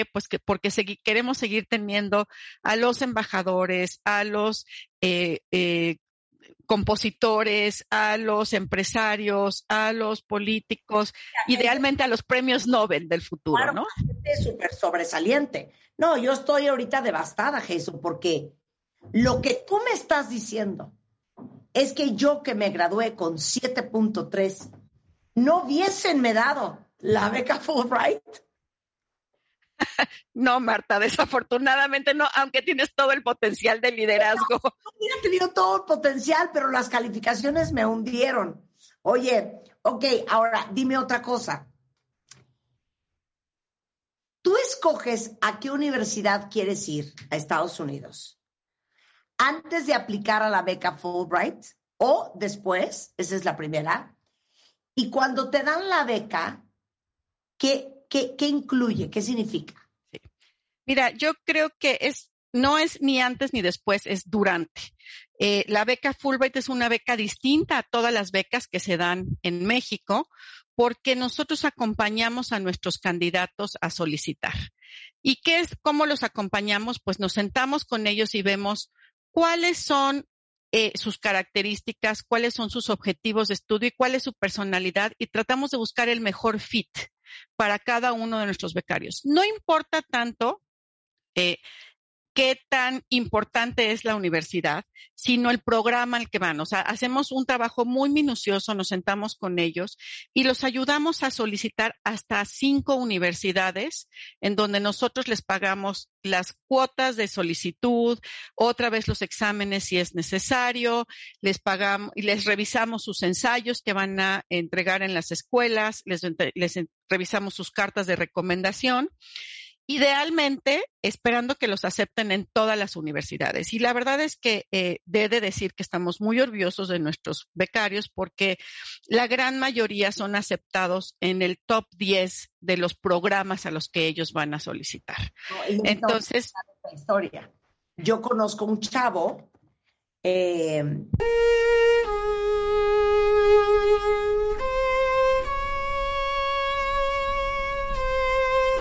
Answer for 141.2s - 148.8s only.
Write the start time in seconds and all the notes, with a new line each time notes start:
141.20 A#4
142.04 G#4
144.59 C5
145.44 C#5
147.95 C5